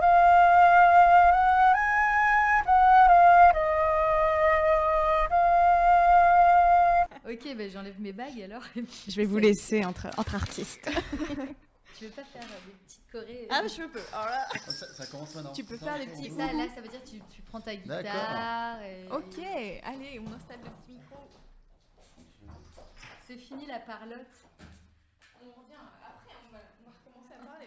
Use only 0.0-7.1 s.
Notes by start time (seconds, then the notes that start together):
0.00 F5
1.32 F#5
1.73 G#5
2.65 F#5
3.08 F5
3.53 D#5
5.29 F5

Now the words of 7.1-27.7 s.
Ok, bah, j'enlève mes bagues alors. Je vais vous laisser entre, entre artistes. Tu veux pas faire euh, des petites chorés Ah, je peux. Ça, ça commence maintenant. Tu peux faire des Et petits ça, là, ça veut dire que tu, tu prends ta guitare. D'accord. et- Ok, allez, on installe le petit micro. C'est fini la parlotte. On revient après, on va, on va recommencer à parler.